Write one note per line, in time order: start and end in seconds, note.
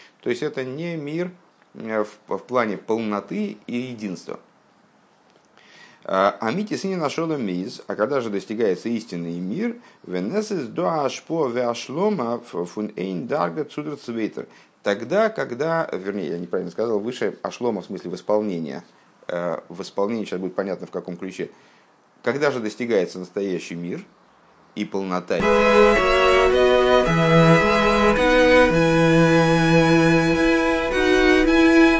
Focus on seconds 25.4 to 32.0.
25.40 25.95 G#3
25.40 25.96 G#4
25.40 25.94 B4
25.40 26.51 E5
25.94 26.50 A#3
25.94 27.05 F#4
25.94 26.49 C#5
26.50 27.05 B3
26.50 32.00 B4
26.50 27.05 D#5
27.05 27.61 E3
27.05 28.15 G#4
27.05 28.15 E5
27.61 28.16 G#3
28.15 28.70 B3
28.15 28.72 D#4
28.15 28.70 F#5
28.70 30.35 E3
28.70 30.91 E4
28.70 30.91 G#5
30.35 30.90 E4
30.91 31.46 D#4
30.91 31.43 F#4
30.91 31.46 F#5
31.43 31.98 E4
31.43 32.00 E4
31.43 32.00 G#5